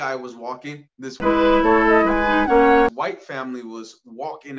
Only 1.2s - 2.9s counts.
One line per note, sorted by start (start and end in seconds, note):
1.20 1.62 G#3
1.20 2.25 E4
1.20 1.63 B4
1.62 2.04 A3
1.62 2.05 A4
1.62 1.84 C#5
1.88 2.08 D#5
2.04 2.46 G#3
2.04 2.47 B4
2.04 2.45 G#5
2.25 2.46 D#4
2.45 2.89 A#3
2.45 2.88 C#4
2.45 2.89 C#5
2.45 2.88 F#5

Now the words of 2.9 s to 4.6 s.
white family was walking